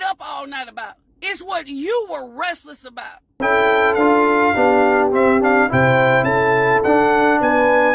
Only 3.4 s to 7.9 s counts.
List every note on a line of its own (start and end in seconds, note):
3.40 3.96 C#4
3.40 3.98 E4
3.40 4.53 A4
3.40 3.94 G5
3.94 4.53 D4
3.94 4.54 F4
3.94 5.08 F5
4.53 5.12 B3
4.53 5.11 D4
4.53 5.68 G4
5.11 5.40 C4
5.11 5.69 C4
5.11 5.42 E5
5.40 5.69 D4
5.40 5.72 F5
5.69 6.22 C3
5.69 6.83 E4
5.69 6.25 C5
5.69 6.24 G5
6.22 6.80 C#4
6.22 7.39 A4
6.22 6.81 A5
6.83 7.40 D4
6.83 7.95 D4
6.83 7.40 F#5
7.40 7.95 B3
7.40 7.95 B4
7.40 7.95 G#5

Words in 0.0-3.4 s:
up all night about. It's what you were restless about.